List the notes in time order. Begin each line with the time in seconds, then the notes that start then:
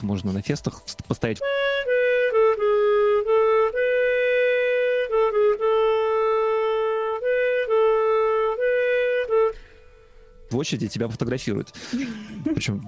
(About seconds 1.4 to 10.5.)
1.40 C#5
1.86 B4
2.32 A4
2.56 G#4
3.24 A4
3.72 B4
5.09 A4
5.31 G#4
5.58 A4
7.21 B4
7.67 A4
8.57 B4
9.28 A4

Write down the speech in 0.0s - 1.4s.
можно на фестах постоять